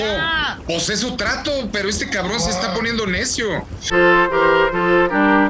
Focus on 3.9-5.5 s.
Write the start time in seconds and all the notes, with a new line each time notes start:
3.90 F3 F4 A4 C5
4.29 E3 G4 A#4
4.70 F3 F4 A4
5.08 G3 D4 G4 A#4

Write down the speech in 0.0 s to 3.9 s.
Ya. Pues eso trato, pero este cabrón se está poniendo necio.